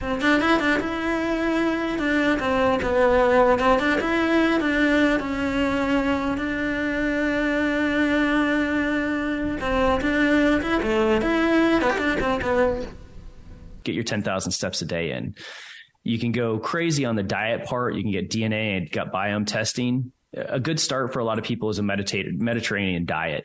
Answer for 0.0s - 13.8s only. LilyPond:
\new Staff \with { instrumentName = "cello" } { \time 4/4 \tempo 4 = 150 c'8 d'8 e'8 d'8 e'2~ | e'4 d'4 c'4 b4~ | b4 c'8 d'8 e'4. d'8~ | d'4 cis'2. |
d'1~ | d'1 | c'4 d'4. e'8 a4 | e'4. b16 g'16 d'8 c'8 b4 | }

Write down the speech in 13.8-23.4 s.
Get your 10,000 steps a day in. You can go crazy on the diet part. You can get DNA and gut biome testing. A good start for a lot of people is a Mediterranean diet.